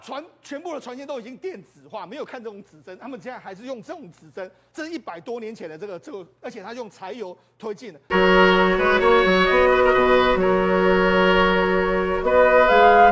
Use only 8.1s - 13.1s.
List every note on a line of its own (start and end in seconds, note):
8.10 8.78 F#3
8.10 12.67 F#4
8.10 8.77 A#4
8.10 9.45 C#5
8.78 9.00 G#3
8.78 9.00 B4
9.00 9.23 A#3
9.00 9.69 C#5
9.25 9.48 F#3
9.45 9.94 B3
9.45 10.36 D#5
9.71 9.82 B4
9.84 9.93 A#4
9.93 10.35 B2
9.93 10.38 B4
10.35 12.18 F#3
10.35 12.24 A#4
10.35 12.22 C#5
12.22 12.68 B3
12.22 13.11 B4
12.22 12.68 D#5
12.68 13.11 G#3
12.68 13.11 G#4
12.68 13.11 F5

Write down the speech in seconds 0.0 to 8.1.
船全部的船舰都已经电子化，没有看这种指针。他们现在还是用这种指针。这是一百多年前的这个这个，而且它用柴油推进的。